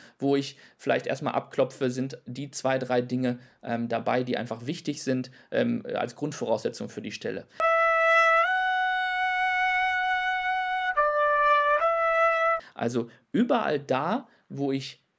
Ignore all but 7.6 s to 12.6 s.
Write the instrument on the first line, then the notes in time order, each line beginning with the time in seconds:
trumpet
7.60 E5
8.43 F#5
10.95 D5
11.79 E5